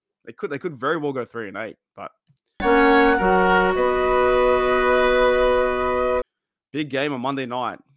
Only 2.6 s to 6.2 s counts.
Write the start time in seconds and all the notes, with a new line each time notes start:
2.60 A#3 C#4 C#5 F#5
3.17 F#3 F#4 A#4
3.74 B3 B4 D#5